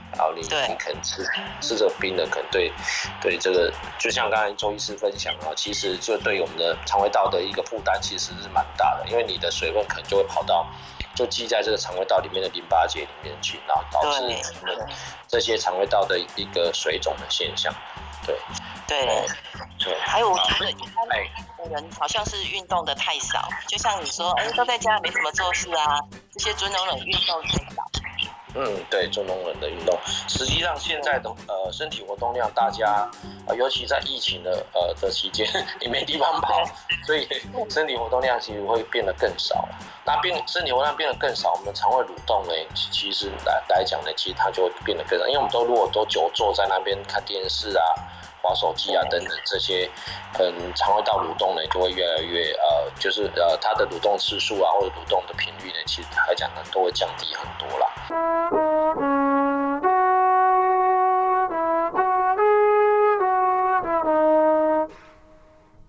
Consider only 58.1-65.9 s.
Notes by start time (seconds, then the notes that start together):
58.10 E4
58.53 D#4
58.99 C#4
59.82 F#4
61.50 E4
61.96 F#4
62.37 G#4
63.19 F#4
63.83 E4
64.04 D#4